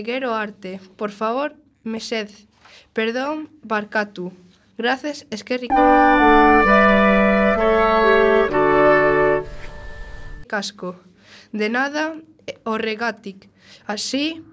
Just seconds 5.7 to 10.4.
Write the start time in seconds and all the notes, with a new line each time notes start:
5.70 B3 D4 D5 G5
6.17 A3 F#5
6.63 G3 B4 E5
7.54 A3 A4 C#5
8.03 G4
8.47 D3 F#4 A4 D5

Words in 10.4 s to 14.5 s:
casco. De nada, eh, o regatic. Así,